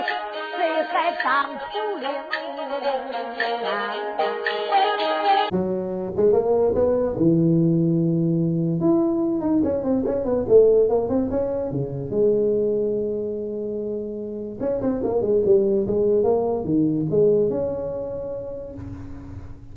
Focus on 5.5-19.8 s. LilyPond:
\new Staff \with { instrumentName = "tuba" } { \time 4/4 \tempo 4 = 145 fis4. gis8 ais4 b4 | e1 | e'4. dis'8 cis'8 c'8 cis'8 b8 | a4 ais8 c'8 cis'4 cis4 |
gis1~ | gis2 cis'8 c'8 ais8 gis8 | g4 gis4 ais4 dis4 | gis4 cis'2. | }